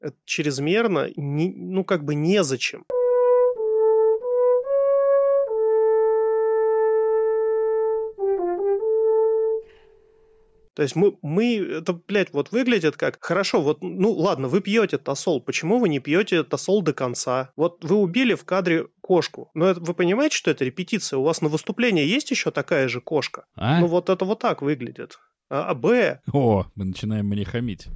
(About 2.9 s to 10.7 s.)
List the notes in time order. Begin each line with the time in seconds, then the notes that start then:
2.90 B4
3.56 A4
4.21 B4
4.63 C#5
5.47 A4
8.18 G4
8.38 F4
8.57 G4
8.79 A4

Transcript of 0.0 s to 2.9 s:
чрезмерно, не, ну, как бы незачем.